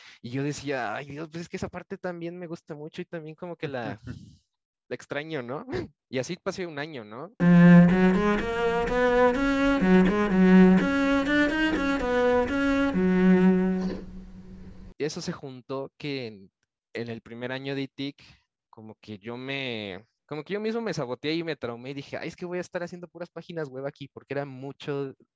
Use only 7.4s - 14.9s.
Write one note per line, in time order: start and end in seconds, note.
7.40 7.88 F3
7.91 8.14 F#3
8.14 8.38 G#3
8.39 8.87 A#3
8.87 9.35 B3
9.35 9.81 C#4
9.81 10.05 F#3
10.08 10.30 G#3
10.30 10.78 F#3
10.80 11.26 C#4
11.26 11.49 D4
11.49 11.73 D#4
11.75 11.99 C#4
11.99 12.47 B3
12.48 12.93 C#4
12.93 13.89 F#3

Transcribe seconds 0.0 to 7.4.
Y yo decía, ay Dios, pues es que esa parte también me gusta mucho y también como que la extraño, ¿no? Y así pasé un año, ¿no?